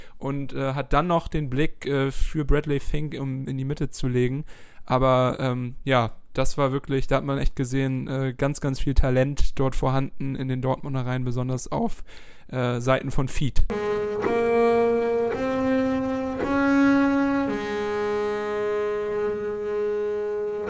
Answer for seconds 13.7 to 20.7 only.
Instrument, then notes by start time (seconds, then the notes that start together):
double bass
13.70 G#3
14.25 A#3
15.33 C4
16.43 C#4
17.47 G#3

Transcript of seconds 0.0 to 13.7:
und äh, hat dann noch den Blick äh, für Bradley Fink, um in die Mitte zu legen. Aber ähm, ja, das war wirklich, da hat man echt gesehen, äh, ganz, ganz viel Talent dort vorhanden in den Dortmunder Reihen, besonders auf äh, Seiten von Feed.